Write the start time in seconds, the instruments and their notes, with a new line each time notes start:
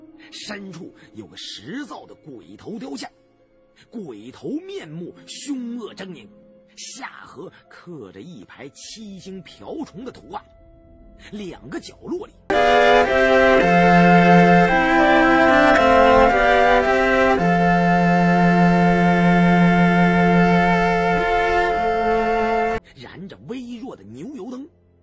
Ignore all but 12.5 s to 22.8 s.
12.50 cello B3 G#4, clarinet D5, flute F5
13.04 cello C4 G4, clarinet C5, flute E5
13.60 cello F3 A4, flute F5
14.67 cello C4 E4, flute G5
14.98 clarinet D5
15.23 clarinet E5
15.49 cello D4
15.75 cello A3 C4, flute F5
16.29 cello B3 G4, clarinet D5
16.81 cello C4, clarinet C5, flute E5
17.37 cello F3 A4, flute F5
21.18 cello F4
21.75 cello A3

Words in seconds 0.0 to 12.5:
深处有个石造的鬼头雕像，鬼头面目凶恶狰狞，下颌刻着一排七星瓢虫的图案，两个角落里